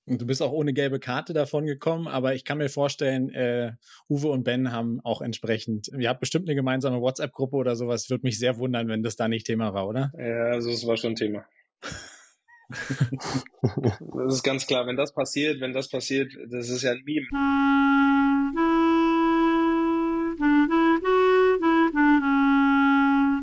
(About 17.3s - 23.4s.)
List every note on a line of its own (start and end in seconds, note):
17.31 18.53 C#4
18.53 20.37 E4
20.37 20.67 D4
20.67 20.98 E4
21.01 21.59 F#4
21.59 21.89 E4
21.92 22.19 D4
22.19 23.41 C#4